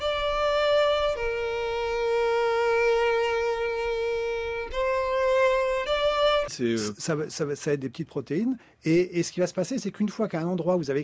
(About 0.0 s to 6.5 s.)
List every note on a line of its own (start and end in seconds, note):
0.00 1.16 D5
1.16 4.68 A#4
4.72 5.86 C5
5.86 6.45 D5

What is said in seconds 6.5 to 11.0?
C'est euh, ça, va, ça, ça va être des petites protéines. Et, et ce qui va se passer, c'est qu'une fois qu'à un endroit vous avez